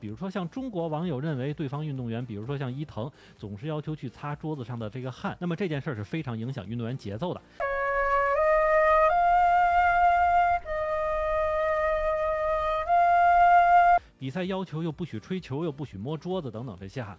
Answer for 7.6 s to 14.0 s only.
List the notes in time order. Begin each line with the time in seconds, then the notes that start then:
7.60 C#5
8.35 D#5
9.09 F5
10.64 D#5
12.85 F5